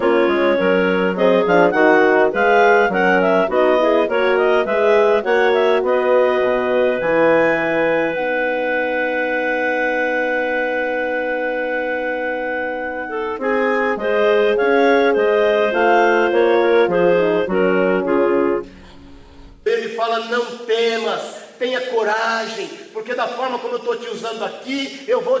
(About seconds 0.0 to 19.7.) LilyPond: <<
  \new Staff \with { instrumentName = "clarinet" } { \time 4/4 \tempo 4 = 103 cis''2 dis''8 f''8 fis''4 | f''4 fis''8 e''8 dis''4 cis''8 dis''8 | e''4 fis''8 e''8 dis''2 | gis''2 fis''2~ |
fis''1~ | fis''2. gis''4 | dis''4 f''4 dis''4 f''4 | cis''4 c''4 ais'4 gis'4 | }
  \new Staff \with { instrumentName = "clarinet" } { \time 4/4 f'4 ais'4 gis'4 fis'4 | b'4 ais'4 fis'8 gis'8 ais'4 | b'4 cis''4 b'2~ | b'1~ |
b'1~ | b'2~ b'8 a'8 gis'4 | c''4 cis''4 c''2~ | c''8 ais'8 gis'4 fis'4 f'4 | }
  \new Staff \with { instrumentName = "horn" } { \time 4/4 cis'2 c'8 d'8 dis'4 | gis'4 cis'4 dis'8 e'8 fis'4 | gis'4 fis'2. | e'2 dis'2~ |
dis'1~ | dis'1 | gis'2. f'4~ | f'4. dis'8 cis'2 | }
  \new Staff \with { instrumentName = "bassoon" } { \time 4/4 ais8 gis8 fis4. f8 dis4 | gis4 fis4 b4 ais4 | gis4 ais4 b4 b,4 | e2 b2~ |
b1~ | b2. c'4 | gis4 cis'4 gis4 a4 | ais4 f4 fis4 cis4 | }
>>